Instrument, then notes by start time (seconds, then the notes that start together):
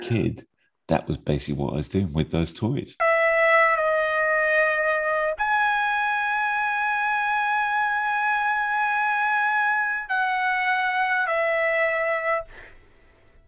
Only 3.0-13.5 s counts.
trumpet
3.00 E5
3.76 D#5
5.38 G#5
10.08 F#5
11.26 E5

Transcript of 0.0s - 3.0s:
kid, that was basically what I was doing with those toys.